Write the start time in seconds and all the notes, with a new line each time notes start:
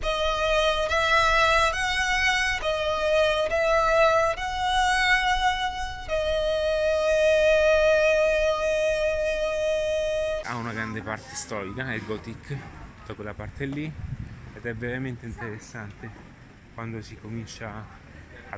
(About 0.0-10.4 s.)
0.02 D#5
0.89 E5
1.72 F#5
2.62 D#5
3.49 E5
4.36 F#5
6.08 D#5